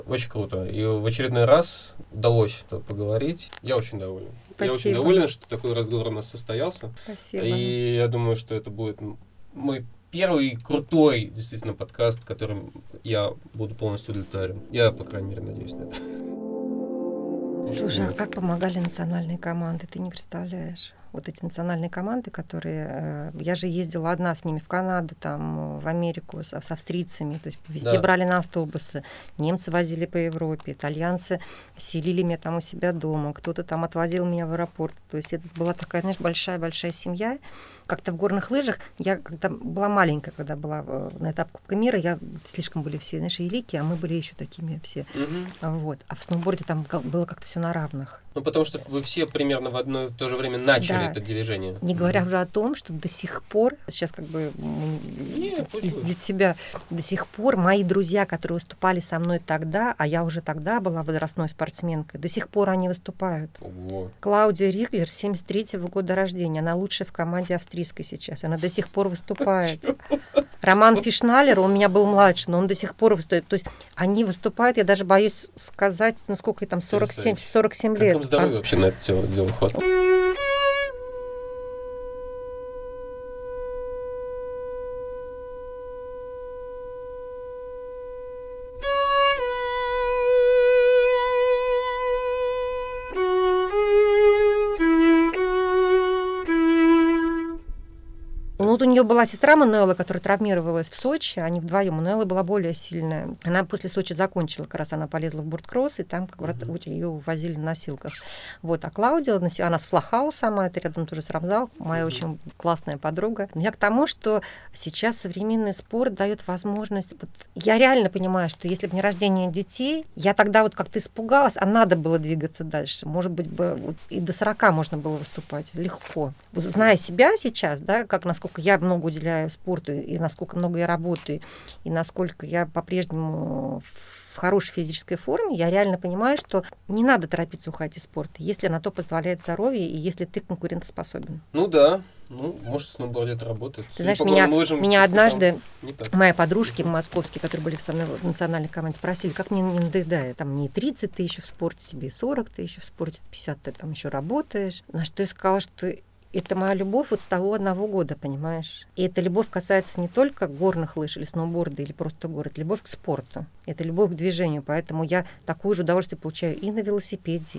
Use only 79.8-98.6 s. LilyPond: \new Staff \with { instrumentName = "violin" } { \time 4/4 \tempo 4 = 108 fis'4 cis''4 b'2~ | b'1~ | b'1~ | b'1~ |
b'16 cis''4 b'2~ b'8.~ | b'1 | fis'4 gis'2 e'4 | fis'2 e'2 | }